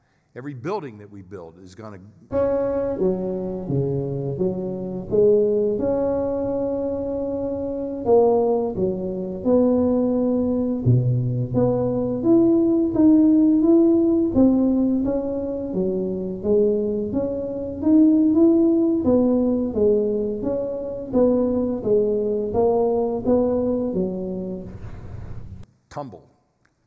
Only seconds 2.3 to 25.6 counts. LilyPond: \new Staff \with { instrumentName = "tuba" } { \time 4/4 \tempo 4 = 86 cis'4 fis4 cis4 fis4 | gis4 cis'2.~ | cis'16 ais4 fis4 b4.~ b16~ | b16 b,4 b4 e'4 dis'8.~ |
dis'16 e'4 c'4 cis'4 fis8.~ | fis16 gis4 cis'4 dis'8. e'4 | b4 gis4 cis'4 b4 | gis4 ais4 b4 fis4 | }